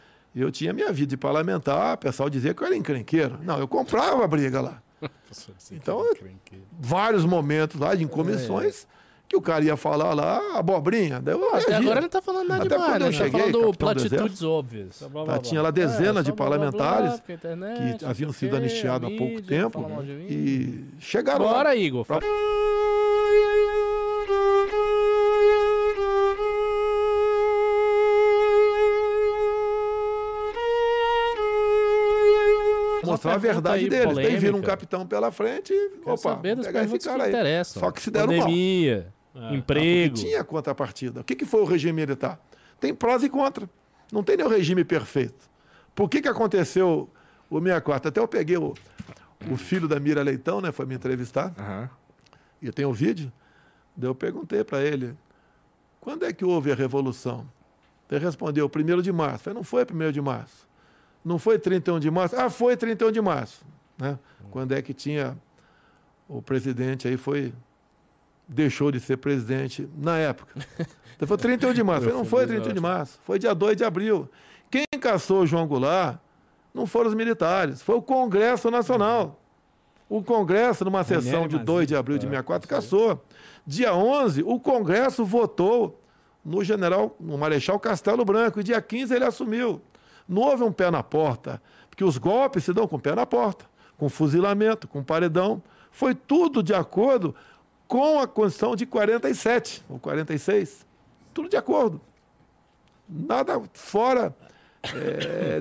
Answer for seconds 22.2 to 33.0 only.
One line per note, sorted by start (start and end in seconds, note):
22.22 24.26 G#4
24.26 24.68 G4
24.70 25.95 G#4
25.95 26.37 G4
26.37 30.53 G#4
30.54 31.36 A#4
31.36 33.03 G#4